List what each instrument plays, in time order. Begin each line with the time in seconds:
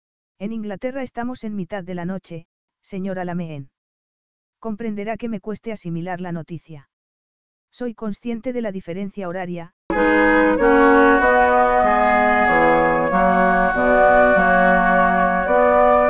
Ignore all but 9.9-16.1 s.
9.90 bassoon G#3, clarinet D#4, oboe G#4, flute B4
10.56 bassoon A#3, clarinet C#4, oboe F#4, flute C#5
11.19 bassoon B3, clarinet B3, flute D#5
11.82 bassoon G#3, oboe G#4
12.47 bassoon E3, flute C#5
13.10 bassoon F#3, clarinet A#3, oboe F#4
13.72 bassoon B2, clarinet B3, flute D5
14.34 bassoon F#3, clarinet A#3, flute C#5
15.45 bassoon B3, clarinet B3, flute D5